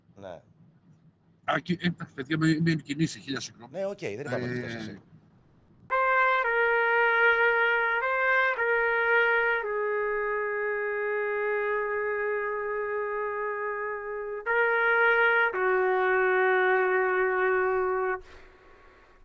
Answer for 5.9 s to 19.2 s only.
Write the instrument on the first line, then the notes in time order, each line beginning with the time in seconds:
trumpet
5.90 C5
6.44 A#4
8.01 C5
8.57 A#4
9.63 G#4
14.46 A#4
15.53 F#4